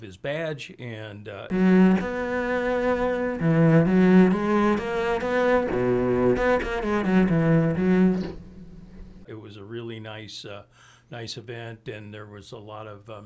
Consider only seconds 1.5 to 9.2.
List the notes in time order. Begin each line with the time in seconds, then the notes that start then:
1.50 F#3
2.01 B3
3.40 E3
3.86 F#3
4.31 G#3
4.78 A#3
5.21 B3
5.71 B2
6.36 B3
6.63 A#3
6.82 G#3
7.04 F#3
7.29 E3
7.76 F#3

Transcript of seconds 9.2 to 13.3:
it was a really nice, uh, nice event. And there was a lot of